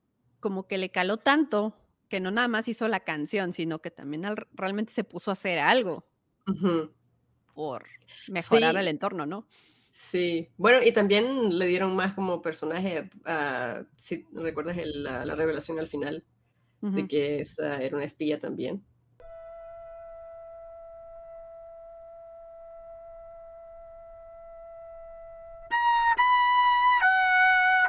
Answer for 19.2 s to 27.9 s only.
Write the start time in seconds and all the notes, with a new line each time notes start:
19.20 E5
25.70 A#5
26.17 B5
27.01 F#5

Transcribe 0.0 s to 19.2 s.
como que le caló tanto que no nada más hizo la canción, sino que también realmente se puso a hacer algo por mejorar el entorno, ¿no? Sí, bueno, y también le dieron más como personaje, si recuerdas la, revelación al final, de que esa era una espía también